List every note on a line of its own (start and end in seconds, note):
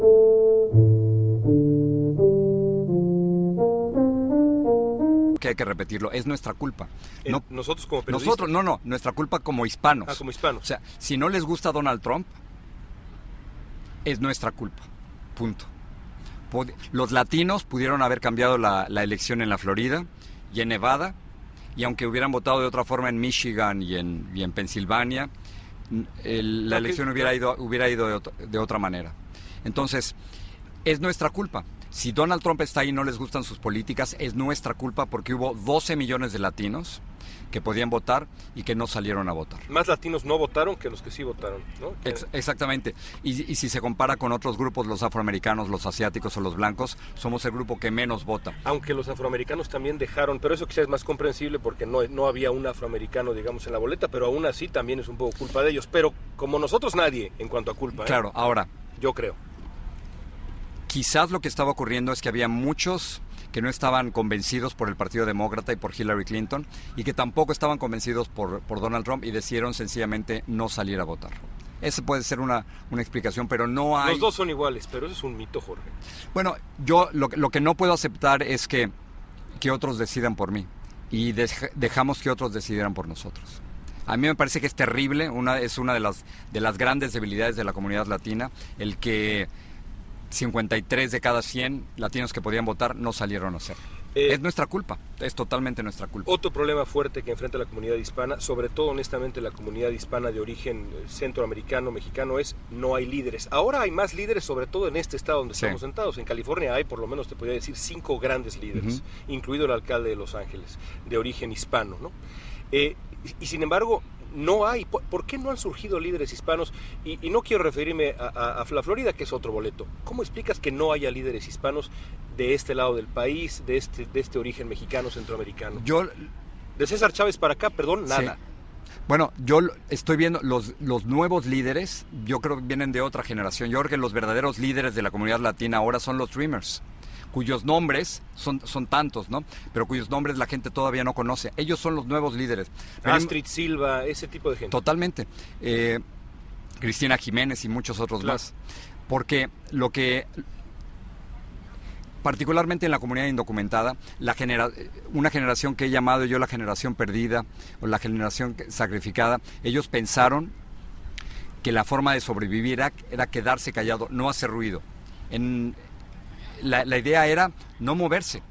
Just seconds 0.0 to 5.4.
0.00 0.71 A3
0.72 1.43 A2
1.44 2.16 D3
2.17 2.87 G3
2.87 3.57 F3
3.57 3.93 A#3
3.94 4.29 C4
4.29 4.64 D4
4.64 4.98 A#3
4.98 5.34 D#4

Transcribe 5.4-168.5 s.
que hay que repetirlo. Es nuestra culpa. No, nosotros como periodistas. nosotros, no, no. Nuestra culpa como hispanos. Ah, como hispanos. O sea, si no les gusta Donald Trump, es nuestra culpa. Punto. Los latinos pudieron haber cambiado la, la elección en la Florida y en Nevada, y aunque hubieran votado de otra forma en Michigan y en, y en Pensilvania, el- la elección hubiera ido, hubiera ido de, de otra manera. Entonces, es nuestra culpa. Si Donald Trump está ahí y no les gustan sus políticas, es nuestra culpa porque hubo 12 millones de latinos que podían votar y que no salieron a votar. Más latinos no votaron que los que sí votaron, ¿no? Ex- exactamente. Y, y si se compara con otros grupos, los afroamericanos, los asiáticos o los blancos, somos el grupo que menos vota. aunque los afroamericanos también dejaron, pero eso quizás es más comprensible porque no, no había un afroamericano, digamos, en la boleta, pero aún así también es un poco culpa de ellos. Pero como nosotros nadie en cuanto a culpa, ¿eh? Claro, ahora, yo creo. quizás lo que estaba ocurriendo es que había muchos que no estaban convencidos por el Partido Demócrata y por Hillary Clinton y que tampoco estaban convencidos por, por Donald Trump y decidieron sencillamente no salir a votar. Esa puede ser una, una explicación, pero no hay... Los dos son iguales, pero eso es un mito, Jorge. Bueno, yo lo, que- lo que no puedo aceptar es que, que otros decidan por mí y dej- dejamos que otros decidieran por nosotros. A mí me parece que es terrible, una, es una de las, de las grandes debilidades de la comunidad latina, el que 53 de cada 100 latinos que podían votar no salieron a hacerlo. Eh, es nuestra culpa, es totalmente nuestra culpa. Otro problema fuerte que enfrenta la comunidad hispana, sobre todo honestamente la comunidad hispana de origen eh, centroamericano, mexicano, es no hay líderes. Ahora hay más líderes, sobre todo en este estado donde Sí. estamos sentados. En California hay, por lo menos te podría decir, cinco grandes líderes, incluido el alcalde de Los Ángeles, de origen hispano. ¿no? Eh, y sin embargo, no hay. ¿Por, qué no han surgido líderes hispanos? Y, y no quiero referirme a, a- a la Florida, que es otro boleto. ¿Cómo explicas que no haya líderes hispanos de este lado del país, de este, de este origen mexicano, centroamericano? Yo De César Chávez para acá, perdón, nada. Sí. Bueno, yo estoy viendo los, los nuevos líderes, yo creo que vienen de otra generación. Yo creo que los verdaderos líderes de la comunidad latina ahora son los Dreamers, cuyos nombres son, son tantos, ¿no? Pero cuyos nombres la gente todavía no conoce. Ellos son los nuevos líderes. Astrid Silva, ese tipo de gente. Totalmente. Eh, Cristina Jiménez y muchos otros Claro. más. Porque lo que, particularmente en la comunidad indocumentada, la genera- una generación que he llamado yo la generación perdida o la generación sacrificada, ellos pensaron que la forma de sobrevivir era, era quedarse callado, no hacer ruido. En, la, idea era no moverse,